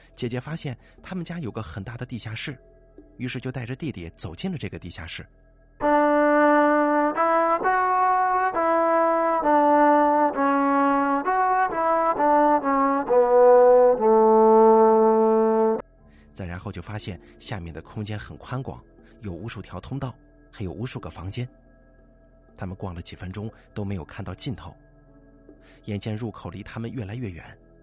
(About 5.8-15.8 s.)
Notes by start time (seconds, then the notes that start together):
5.81 D4
7.15 E4
7.63 F#4
8.54 E4
9.42 D4
10.34 C#4
11.24 F#4
11.70 E4
12.17 D4
12.61 C#4
13.08 B3
13.97 A3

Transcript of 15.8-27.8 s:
再然后就发现下面的空间很宽广，有无数条通道，还有无数个房间。他们逛了几分钟都没有看到尽头，眼见入口离他们越来越远，